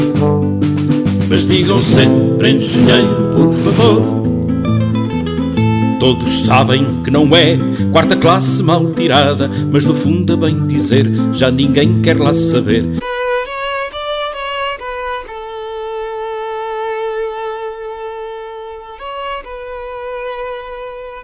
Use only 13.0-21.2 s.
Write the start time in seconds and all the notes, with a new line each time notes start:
13.01 B4
13.45 C#5
13.92 D5
14.33 C#5
14.79 B4
15.27 A4
18.98 C#5
19.44 B4